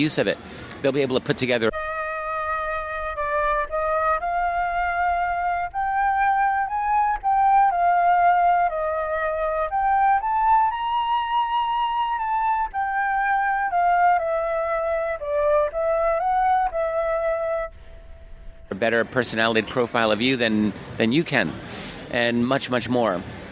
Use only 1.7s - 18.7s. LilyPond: \new Staff \with { instrumentName = "flute" } { \time 4/4 \tempo 4 = 120 dis''2. d''4 | dis''4 f''2. | g''2 gis''4 g''4 | f''2 dis''2 |
g''4 a''4 ais''2~ | ais''4 a''4 g''2 | f''4 e''2 d''4 | e''4 fis''4 e''2 | }